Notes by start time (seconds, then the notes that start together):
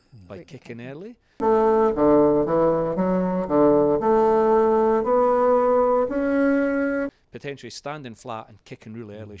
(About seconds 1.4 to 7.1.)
1.40 A3
1.95 D3
2.45 E3
2.95 F#3
3.47 D3
4.00 A3
5.03 B3
6.08 C#4